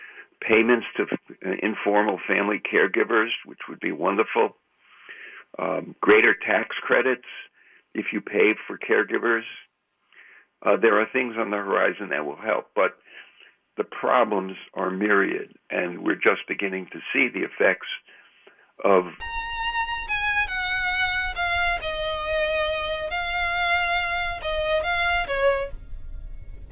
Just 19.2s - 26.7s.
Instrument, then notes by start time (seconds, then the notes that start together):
violin
19.20 A#5
20.08 G#5
20.47 F#5
21.35 F5
21.81 D#5
23.10 F5
24.42 D#5
24.83 F5
25.27 C#5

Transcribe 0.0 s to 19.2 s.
payments to uh, informal family caregivers, which would be wonderful, um, greater tax credits if you pay for caregivers. Uh, there are things on the horizon that will help, but the problems are myriad, and we're just beginning to see the effects of